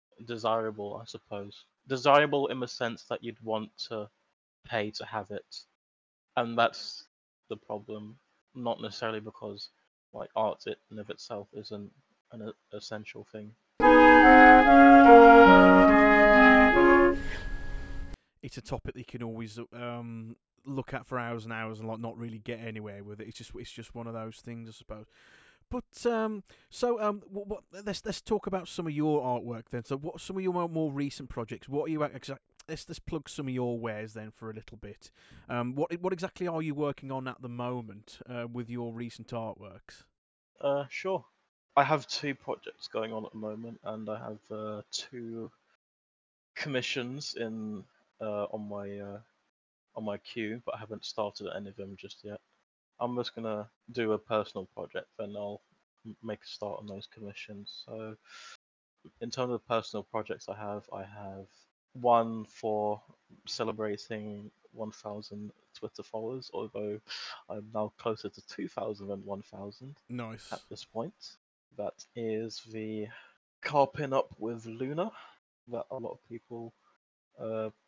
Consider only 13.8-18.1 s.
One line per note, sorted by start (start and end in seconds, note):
13.80 14.22 B3
13.80 14.64 D#4
13.80 15.04 G#4
13.80 14.21 G#5
14.21 14.64 C4
14.21 14.63 F#5
14.64 16.30 C#4
14.64 15.05 C#4
14.64 15.47 F5
15.04 15.44 A#3
15.04 15.87 A#4
15.44 15.86 F#3
15.44 16.72 D#5
15.86 16.70 G#3
15.86 17.13 G#4
16.30 16.71 C4
16.71 17.14 C#3
16.71 17.13 F4
16.71 17.14 C#5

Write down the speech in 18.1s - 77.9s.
It's a topic that you can always um, look at for hours and hours and like not really get anywhere with it. It's just it's just one of those things, I suppose. But um, so um, what, what, let's let's talk about some of your artwork then. So, what some of your more, more recent projects? What are you exactly? Let's let's plug some of your wares then for a little bit. Um, what what exactly are you working on at the moment uh, with your recent artworks? Uh, sure. I have two projects going on at the moment, and I have uh, two commissions in uh, on my uh, on my queue, but I haven't started any of them just yet. I'm just gonna do a personal project, then I'll make a start on those commissions. So, in terms of personal projects I have, I have one for celebrating 1,000 Twitter followers, although I'm now closer to 2,000 than 1,000. Nice. At this point. That is the car pin up with Luna that a lot of people uh,